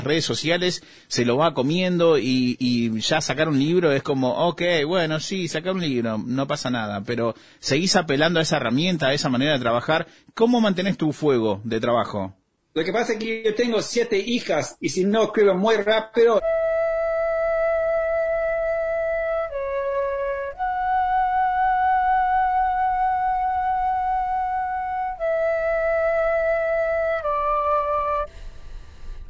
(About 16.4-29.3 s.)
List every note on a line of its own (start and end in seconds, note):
16.40 19.49 E5
19.49 20.52 C#5
20.53 25.18 F#5
25.18 27.22 E5
27.22 28.26 D5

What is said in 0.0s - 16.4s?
redes sociales se lo va comiendo y, y ya sacar un libro es como, ok, bueno, sí, sacar un libro, no pasa nada, pero seguís apelando a esa herramienta, a esa manera de trabajar. ¿Cómo mantenés tu fuego de trabajo? Lo que pasa es que yo tengo siete hijas y si no escribo muy rápido